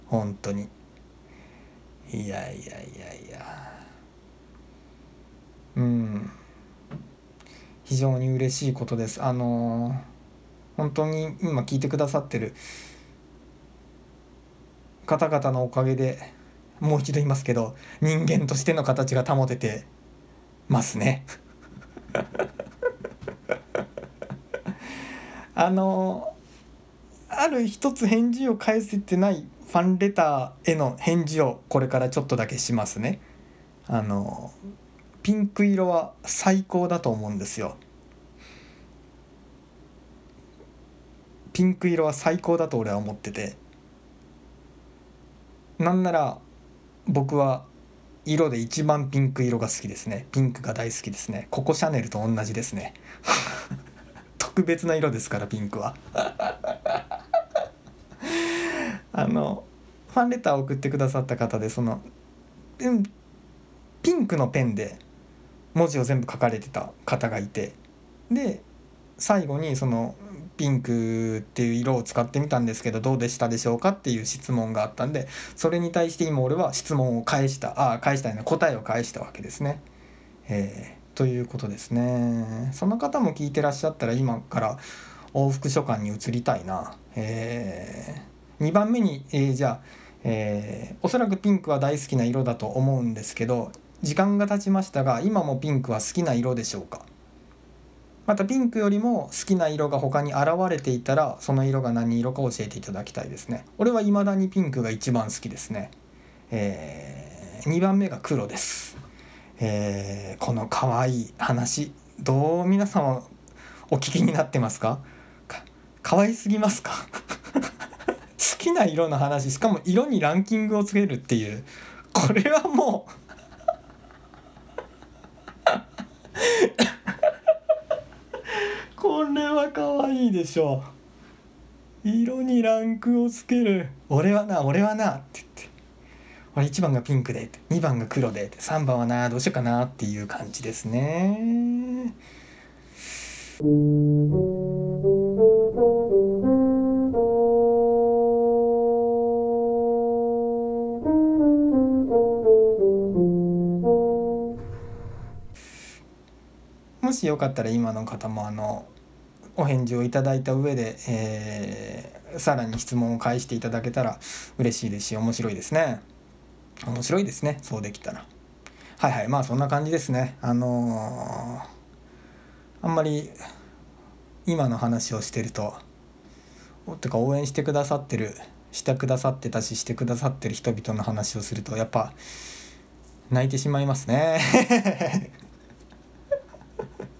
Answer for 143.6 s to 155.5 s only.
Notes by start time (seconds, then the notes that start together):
143.60 D3
144.32 F#3
145.02 G3
145.36 A3
145.76 A#3
146.09 G3
146.42 C4
147.13 A#3
151.04 D#4
151.38 D4
151.71 C4
152.10 A#3
152.42 A3
152.78 G3
153.14 F3
153.83 A#3